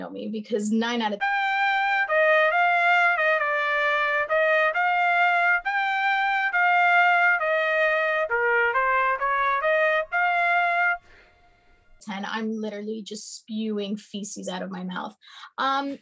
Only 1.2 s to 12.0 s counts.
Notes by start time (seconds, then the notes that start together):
1.20 G5
2.08 D#5
2.51 F5
3.17 D#5
3.39 D5
4.28 D#5
4.74 F5
5.64 G5
6.52 F5
7.39 D#5
8.29 A#4
8.73 C5
9.19 C#5
9.61 D#5
10.11 F5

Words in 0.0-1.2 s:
know me because nine out of